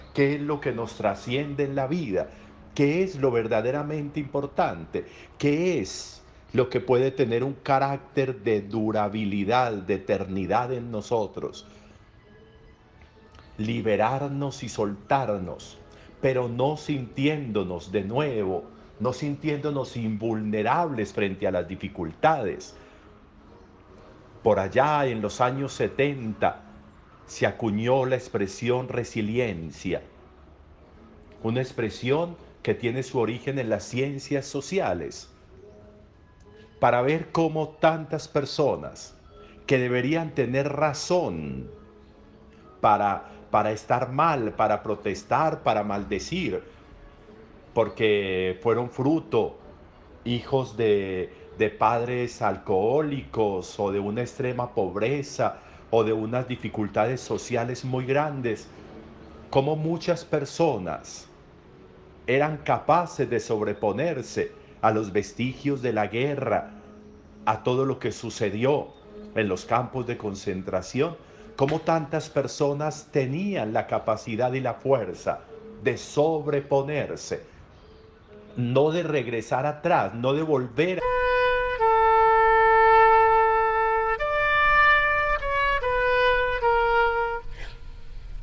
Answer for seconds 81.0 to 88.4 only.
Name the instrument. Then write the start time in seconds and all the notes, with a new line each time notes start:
oboe
81.00 B4
81.79 A4
84.18 D5
85.40 C#5
85.81 B4
86.61 A#4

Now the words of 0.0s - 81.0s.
qué es lo que nos trasciende en la vida, qué es lo verdaderamente importante, qué es lo que puede tener un carácter de durabilidad, de eternidad en nosotros liberarnos y soltarnos, pero no sintiéndonos de nuevo, no sintiéndonos invulnerables frente a las dificultades. Por allá en los años 70 se acuñó la expresión resiliencia, una expresión que tiene su origen en las ciencias sociales, para ver cómo tantas personas que deberían tener razón para para estar mal, para protestar, para maldecir, porque fueron fruto hijos de, de padres alcohólicos o de una extrema pobreza o de unas dificultades sociales muy grandes, como muchas personas eran capaces de sobreponerse a los vestigios de la guerra, a todo lo que sucedió en los campos de concentración cómo tantas personas tenían la capacidad y la fuerza de sobreponerse. no de regresar atrás, no de volver